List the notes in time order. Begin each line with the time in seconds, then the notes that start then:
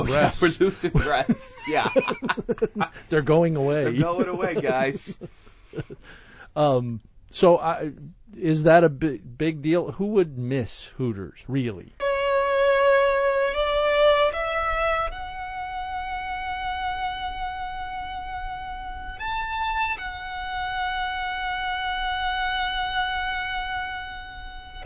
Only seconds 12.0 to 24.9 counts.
12.00 C#5
13.54 D5
14.33 E5
15.11 F#5
19.19 A5
19.97 F#5